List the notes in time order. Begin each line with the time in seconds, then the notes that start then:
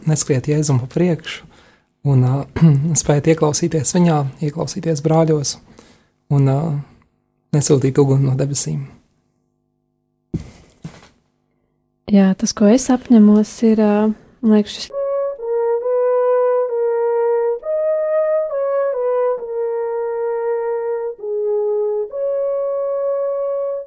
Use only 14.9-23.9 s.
14.90 C#5
15.38 A#4
15.81 B4
16.69 A#4
17.62 D#5
18.50 C#5
18.93 B4
19.38 A#4
21.18 G#4
22.10 C#5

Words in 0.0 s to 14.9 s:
neskriet jēzumu pa priekšu, un uh, spēt ieklausīties viņā, ieklausīties brāļos un uh, nesūtīt uguni no debesīm. Jā, tas, ko es apņemos, ir uh, liekas, šis